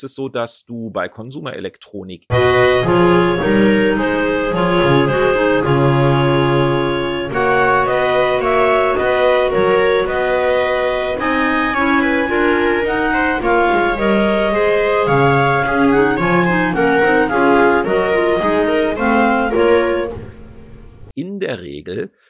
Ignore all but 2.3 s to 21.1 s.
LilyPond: <<
  \new Staff \with { instrumentName = "clarinet" } { \time 4/4 \tempo 4 = 108 dis''4 cis''2 c''4 | cis''4 c''4 cis''2~ | cis''4 fis''4 dis''4 e''4 | dis''4 cis''4 dis''2 |
gis''2. fis''4 | f''4 dis''2 f''4~ | f''8 fis''8 gis''4 fis''4 f''4 | dis''2 f''4 cis''4 | }
  \new Staff \with { instrumentName = "viola" } { \time 4/4 b'4 gis'4 ais'4 gis'4~ | gis'1~ | gis'4 cis''4 b'4 cis''4 | b'4 ais'4 b'2 |
dis''4 cis''8 b'8 ais'4. c''8 | cis''2 c''4 cis''4 | gis'4 cis''8 c''8 ais'4 gis'4 | ais'4 gis'8 ais'8 c''4 ais'4 | }
  \new Staff \with { instrumentName = "clarinet" } { \time 4/4 fis'4 f'4 dis'2 | f'4 fis'8 dis'8 f'2~ | f'4 fis'2.~ | fis'1 |
dis'4 e'4 f'4 dis'4 | f'4 ais'4 gis'2 | cis'8 dis'8 f'8 dis'8 cis'8 dis'8 f'4 | fis'8 f'8 dis'4 c'4 f'4 | }
  \new Staff \with { instrumentName = "double bass" } { \time 4/4 b,4 f4 g4 gis4 | f8 cis8 gis4 cis2~ | cis4 ais4 b4 ais4 | b4 fis4 b2 |
c'4 cis'4 d'4 dis'4 | ais8 gis8 g4 gis4 cis4 | cis'4 f4 ais8 c'8 cis'4 | fis4 gis4 a4 ais4 | }
>>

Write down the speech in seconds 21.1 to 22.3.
in der Regel